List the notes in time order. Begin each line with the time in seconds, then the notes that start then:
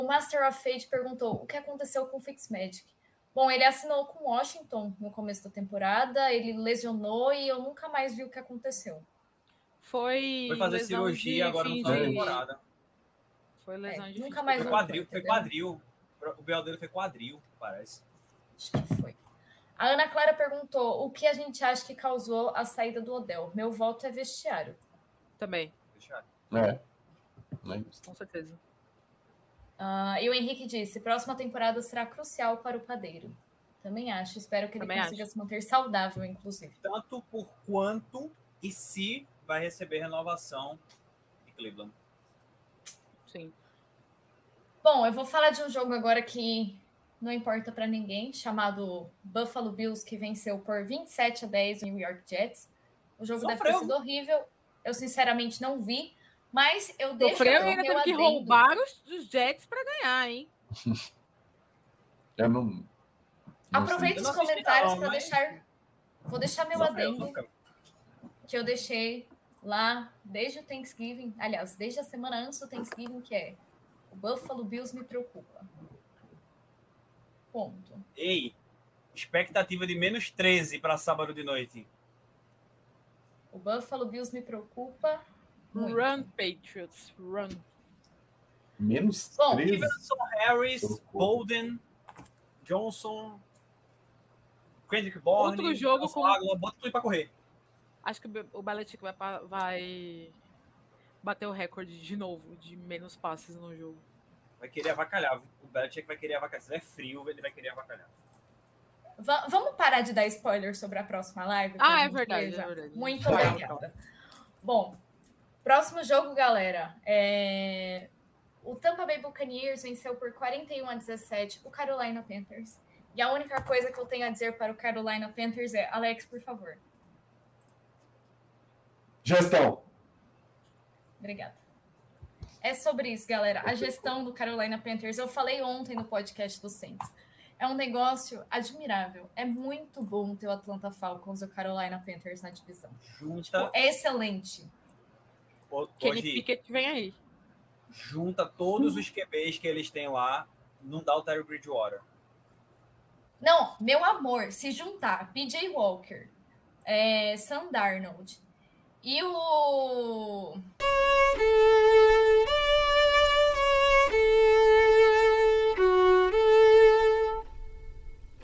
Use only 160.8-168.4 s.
160.80 C#5
161.38 A4
162.46 D5
163.54 C#5
164.11 A4
165.77 F#4
166.31 A4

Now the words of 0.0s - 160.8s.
Master of Fate perguntou o que aconteceu com o Fitzmagic. Bom, ele assinou com Washington no começo da temporada, ele lesionou e eu nunca mais vi o que aconteceu. Foi, foi fazer cirurgia agora no final da temporada. Foi lesão é, de nunca mais foi quadril, foi quadril. O BL dele foi quadril, parece. Acho que foi. A Ana Clara perguntou o que a gente acha que causou a saída do Odell. Meu voto é vestiário. Também. Vestiário. É. Com certeza. Uh, e o Henrique disse: próxima temporada será crucial para o padeiro. Também acho. Espero que ele Também consiga acho. se manter saudável, inclusive. Tanto por quanto e se vai receber renovação em Cleveland. Sim. Bom, eu vou falar de um jogo agora que não importa para ninguém, chamado Buffalo Bills, que venceu por 27 a 10 o New York Jets. O jogo Sofreu. deve ter sido horrível. Eu sinceramente não vi, mas eu deixo. Sofreu e ainda teve que roubar os, os Jets para ganhar, hein? eu não. não Aproveita os comentários para mas... deixar. Vou deixar meu Sofreu, adendo que eu deixei lá desde o Thanksgiving, aliás, desde a semana antes do Thanksgiving, que é o Buffalo Bills me preocupa. Ponto. Ei, expectativa de menos 13 para sábado de noite. O Buffalo Bills me preocupa muito. Run, Patriots, run. Menos Bom, Stevenson, Harris, Bolden, Johnson, Kendrick Bourne, Outro jogo com... Água, bota tudo para correr. Acho que o Belichick vai, vai bater o recorde de novo de menos passes no jogo. Vai querer avacalhar. O Belichick vai querer avacalhar. Se é frio, ele vai querer avacalhar. V vamos parar de dar spoiler sobre a próxima live? Ah, é verdade, é verdade. Muito obrigada. Bom, Próximo jogo, galera. É... O Tampa Bay Buccaneers venceu por 41 a 17 o Carolina Panthers. E a única coisa que eu tenho a dizer para o Carolina Panthers é: Alex, por favor. Gestão. Obrigada. É sobre isso, galera. A gestão do Carolina Panthers. Eu falei ontem no podcast do Saints. É um negócio admirável. É muito bom ter o Atlanta Falcons e o Carolina Panthers na divisão. Junta. Tipo, é excelente. Kenny Pickett vem aí. Junta todos os QBs que eles têm lá, não dá o Terry Bridgewater. Não, meu amor, se juntar PJ Walker, é, Sam Darnold e o.